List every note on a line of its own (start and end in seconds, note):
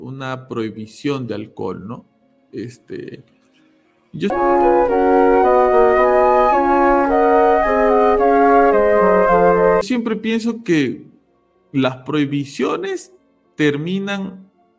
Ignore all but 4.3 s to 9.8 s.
4.30 4.88 C#3
4.30 4.86 F4
4.30 4.58 C#5
4.30 4.87 G#5
4.62 4.88 B4
4.88 5.42 C#4
4.88 6.51 F#4
4.88 5.43 A#4
4.88 5.99 F#5
5.42 5.69 B3
5.42 6.52 D#5
5.71 5.95 A#3
5.95 6.50 B3
5.95 7.09 G#5
6.50 7.60 C#4
6.50 7.06 F4
6.50 7.07 C#5
7.06 7.61 A#4
7.06 8.18 D#5
7.06 7.62 F#5
7.62 8.18 C4
7.62 9.29 G#4
7.62 7.88 G#5
7.88 8.16 F#5
8.18 8.72 C#4
8.18 8.72 C#5
8.18 8.71 F5
8.71 8.99 G#3
8.71 9.81 C5
8.71 9.26 D#5
8.99 9.27 F#3
9.26 9.81 F3
9.26 9.81 A4
9.26 9.54 F5
9.55 9.81 D#5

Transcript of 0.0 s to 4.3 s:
una prohibición de alcohol, ¿no? Este, yo